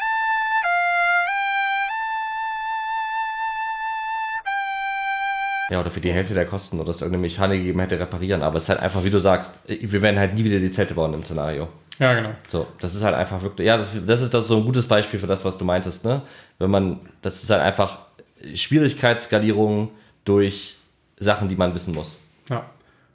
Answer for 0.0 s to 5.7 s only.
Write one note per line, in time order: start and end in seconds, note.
0.00 0.63 A5
0.63 1.26 F5
1.26 1.88 G5
1.88 4.41 A5
4.45 5.69 G5